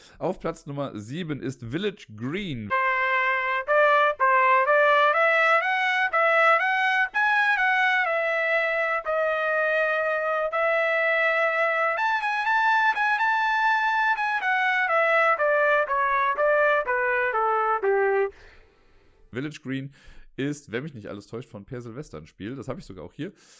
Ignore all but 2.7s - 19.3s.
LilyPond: \new Staff \with { instrumentName = "trumpet" } { \time 4/4 \tempo 4 = 123 c''2 d''4 c''4 | d''4 e''4 fis''4 e''4 | fis''4 gis''4 fis''4 e''4~ | e''4 dis''2. |
e''2. a''8 gis''8 | a''4 gis''8 a''2 gis''8 | fis''4 e''4 d''4 cis''4 | d''4 b'4 a'4 g'4 | }